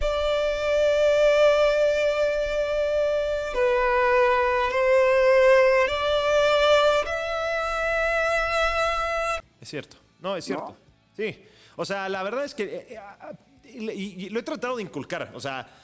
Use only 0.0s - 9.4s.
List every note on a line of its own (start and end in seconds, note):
0.01 3.53 D5
3.53 4.71 B4
4.71 5.87 C5
5.87 7.05 D5
7.05 9.40 E5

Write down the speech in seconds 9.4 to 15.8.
es cierto. No, es cierto. Sí, o sea, la verdad es que, eh, eh, ah, y, lo he tratado de inculcar, o sea,